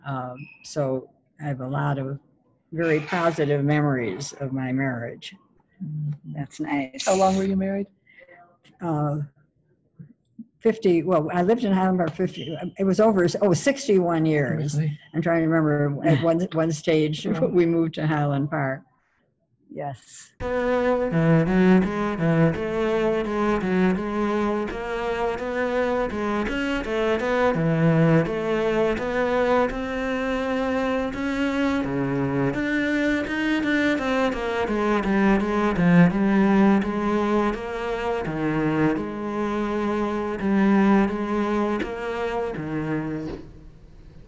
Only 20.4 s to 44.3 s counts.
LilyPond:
\new Staff \with { instrumentName = "cello" } { \time 4/4 \tempo 4 = 84 b4 e8 fis8 gis8 e8 a4 | gis8 fis8 gis4 ais4 b4 | gis8 cis'8 a8 b8 e4 a4 | b4 c'2 cis'4 |
cis4 d'4 dis'8 d'8 c'8 ais8 | gis8 g8 gis8 f8 g4 gis4 | ais4 dis4 gis2 | g4 gis4 ais4 dis4 | }